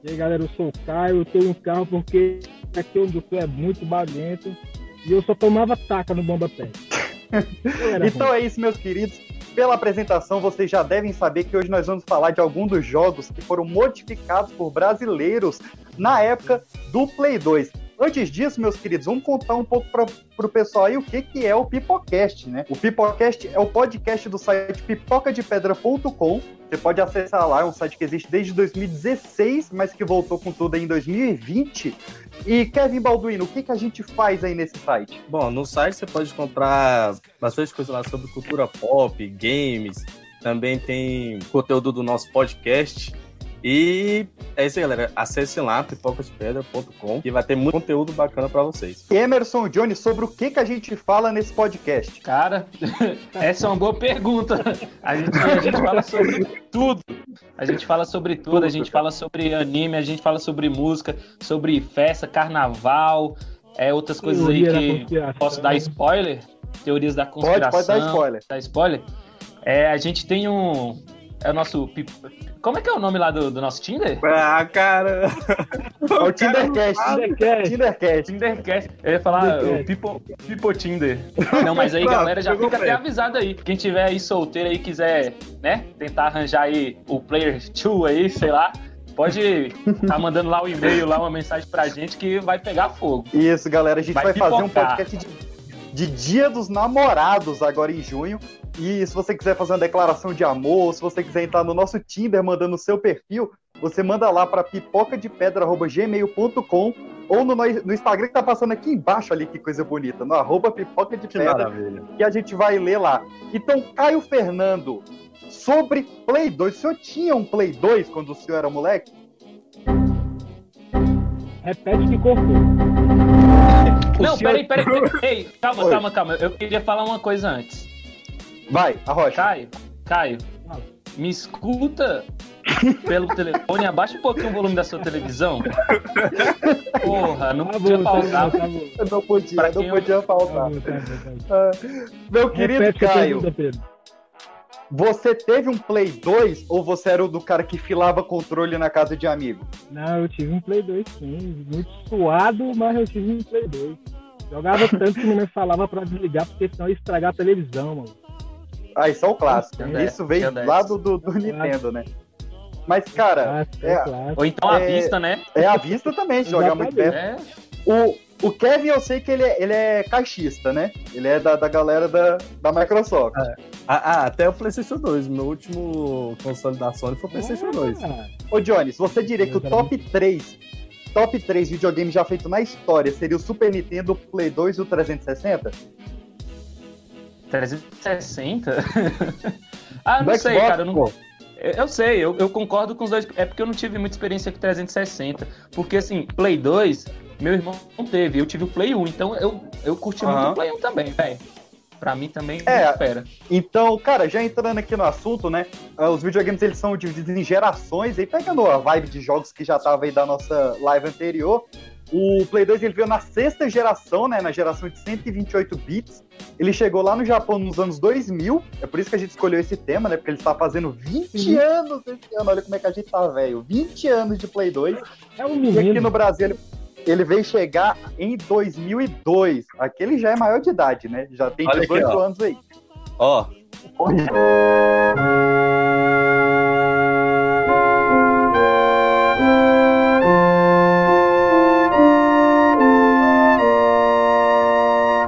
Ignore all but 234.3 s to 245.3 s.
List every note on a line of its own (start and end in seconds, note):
234.30 235.14 G#3
234.30 235.16 D#4
234.30 235.14 C5
234.30 235.15 G#5
235.14 237.66 C#3
235.14 237.67 C#4
235.14 238.52 G#4
235.14 238.53 F5
237.66 238.08 C#4
237.66 239.36 F4
238.09 238.51 C4
238.52 239.36 A#3
238.52 239.37 C#5
238.52 240.20 G5
239.37 240.22 C4
239.37 240.22 E4
239.37 241.90 C5
240.20 241.06 F3
240.20 245.27 F4
240.20 241.89 A5
241.06 241.48 F4
241.48 241.90 E4
241.90 242.78 D4
241.90 242.74 D5
241.90 242.75 A#5
242.74 243.59 C4
242.74 243.17 A4
242.74 243.57 A5
243.19 243.59 D#5
243.57 245.27 A#3
243.57 245.27 D5
243.57 245.26 A#5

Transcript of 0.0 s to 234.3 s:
E aí, galera, eu sou o Caio, eu tenho um carro porque aqui onde eu tô é muito barulhento e eu só tomava taca no bomba era Então é isso, meus queridos. Pela apresentação, vocês já devem saber que hoje nós vamos falar de alguns dos jogos que foram modificados por brasileiros na época do Play 2. Antes disso, meus queridos, vamos contar um pouco para o pessoal aí o que, que é o Pipocast, né? O Pipocast é o podcast do site pipocadepedra.com. Você pode acessar lá, é um site que existe desde 2016, mas que voltou com tudo em 2020. E Kevin Balduino, o que, que a gente faz aí nesse site? Bom, no site você pode encontrar bastante coisa lá sobre cultura pop, games. Também tem conteúdo do nosso podcast. E é isso aí, galera. Acessem lá, pipocadepedra.com, que vai ter muito conteúdo bacana para vocês. Emerson Jones, sobre o que, que a gente fala nesse podcast? Cara, essa é uma boa pergunta. A gente, a gente fala sobre tudo. A gente fala sobre tudo, a gente fala sobre anime, a gente fala sobre música, sobre festa, carnaval, é, outras coisas aí que posso dar spoiler. Teorias da Pode, conspiração. pode dar spoiler. Dar spoiler? É, a gente tem um. É o nosso. pip- Como é que é o nome lá do, do nosso Tinder? Ah, cara! É o Tindercast. Tindercast. Tindercast. Tindercast. Eu ia falar Tindercast. o Pipo, Pipo Tinder. Não, mas aí, Pronto, galera, já fica até avisado aí. Quem tiver aí solteiro aí, quiser, né, tentar arranjar aí o Player 2 aí, sei lá, pode tá mandando lá o e-mail, lá uma mensagem pra gente que vai pegar fogo. Isso, galera. A gente vai, Vai fazer um podcast de, de Dia dos Namorados agora em junho. E se você quiser fazer uma declaração de amor, se você quiser entrar no nosso Tinder mandando o seu perfil, você manda lá para pipocadepedra.gmail.com ou no, no Instagram que tá passando aqui embaixo ali, que coisa bonita, no arroba pipoca de Que pedra. que a gente vai ler lá. Então, Caio Fernando, sobre Play 2, o senhor tinha um Play 2 quando o senhor era moleque? Repete que cortou. Não, senhor- peraí, peraí, peraí. Calma, Oi. calma, calma. Eu queria falar uma coisa antes. Vai, Arrocha. Caio, Caio, me escuta pelo telefone, abaixa um pouquinho o volume da sua televisão. Porra, não Tá podia bom, tá bom, faltar. tá bom. Eu não podia, Pra não eu- podia Tá faltar. bom, tá bom, tá bom. Ah, meu querido Repete Caio, Pedro. você teve um Play 2 ou você era o do cara que filava controle na casa de amigo? Não, eu tive um Play 2 sim. Muito suado, mas eu tive um Play 2. Jogava tanto que minha mãe falava pra desligar, porque senão ia estragar a televisão, mano. Ah, isso é o clássico. Isso veio tinha lá dez. do, do, do Nintendo, né? Mas, cara, é- claro. Ou então É, vista, né? é à vista também, se jogar muito perto. É. O, o Kevin, eu sei que ele é, ele é caixista, né? Ele é da, da galera da, da Microsoft. Ah, ah, até o PlayStation 2. Meu último console da Sony foi o PlayStation 2. Ah, Ô, Jones, você diria que o top 3, top 3 videogames já feito na história seria o Super Nintendo, o Play 2 e o 360? 360? ah, não sei, cara. Eu, não- eu- sei, eu, eu concordo com os dois. É porque eu não tive muita experiência com 360. Porque, assim, Play 2, meu irmão não teve. Eu tive o Play 1, então eu, eu curti muito Aham. o Play 1 também, velho. Pra mim também É. supera. Então, cara, já entrando aqui no assunto, né? ah, Os videogames eles são divididos em gerações, e pegando a vibe de jogos que já tava aí da nossa live anterior, o Play 2 ele veio na sexta geração, né? Na geração de 128 bits. Ele chegou lá no Japão nos anos 2000, é por isso que a gente escolheu esse tema, né? Porque ele está fazendo 20 anos esse ano, olha como é que a gente tá velho. 20 anos de Play 2. É um E aqui menino. no Brasil ele, ele veio chegar em 2002. Aqui ele já é maior de idade, né? Já tem Olha aqui, 18 ó. anos aí. Ó,